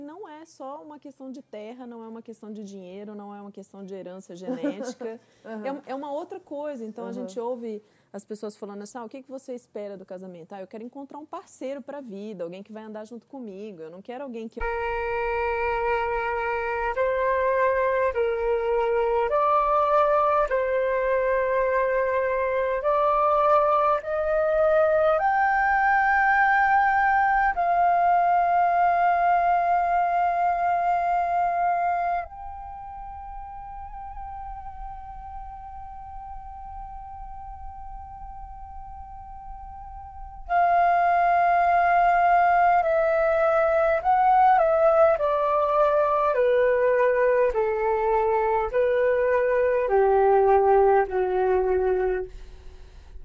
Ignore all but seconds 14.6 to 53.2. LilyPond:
\new Staff \with { instrumentName = "flute" } { \time 4/4 \tempo 4 = 51 ais'2 c''4 ais'4 | d''4 c''2 d''4 | dis''4 g''2 f''4~ | f''2. g''4~ |
g''1~ | g''2 f''2 | e''4 fis''8 e''8 d''4 b'4 | a'4 b'4 g'4 fis'4 | }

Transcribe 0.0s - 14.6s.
não é só uma questão de terra, não é uma questão de dinheiro, não é uma questão de herança genética. uhum. é, é, uma outra coisa. Então uhum. a gente ouve as pessoas falando assim: ah, o que, que você espera do casamento? Ah, eu quero encontrar um parceiro para a vida, alguém que vai andar junto comigo. Eu não quero alguém que